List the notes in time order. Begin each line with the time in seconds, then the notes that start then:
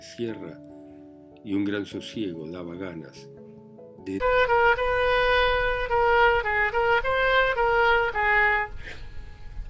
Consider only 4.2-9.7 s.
4.20 B4
4.47 A#4
4.77 B4
5.89 A#4
6.44 G#4
6.72 A#4
7.03 C5
7.55 A#4
8.14 G#4